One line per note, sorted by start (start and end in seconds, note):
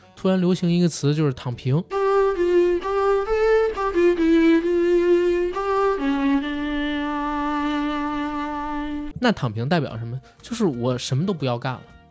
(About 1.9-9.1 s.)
1.91 2.35 G4
2.35 2.80 F4
2.82 3.26 G4
3.26 3.71 A4
3.75 3.94 G4
3.94 4.16 F4
4.17 4.61 E4
4.61 5.52 F4
5.54 5.98 G4
5.98 6.41 C#4
6.41 9.11 D4